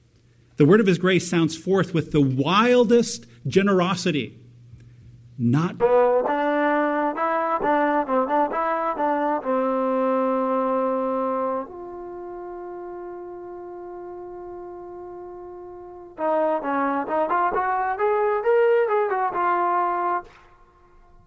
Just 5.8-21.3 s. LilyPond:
\new Staff \with { instrumentName = "trombone" } { \time 4/4 \tempo 4 = 133 b4 d'2 e'4 | d'4 c'8 d'8 e'4 d'4 | c'1~ | c'4 f'2.~ |
f'1~ | f'2. dis'4 | cis'4 dis'8 f'8 fis'4 gis'4 | ais'4 gis'8 fis'8 f'2 | }